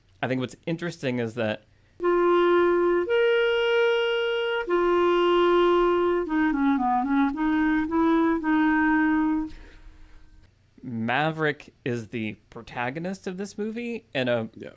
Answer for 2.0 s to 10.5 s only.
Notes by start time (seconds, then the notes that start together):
2.00 F4
3.06 A#4
4.67 F4
6.26 D#4
6.52 C#4
6.77 B3
7.03 C#4
7.33 D#4
7.87 E4
8.40 D#4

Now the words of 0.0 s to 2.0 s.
I think what's interesting is that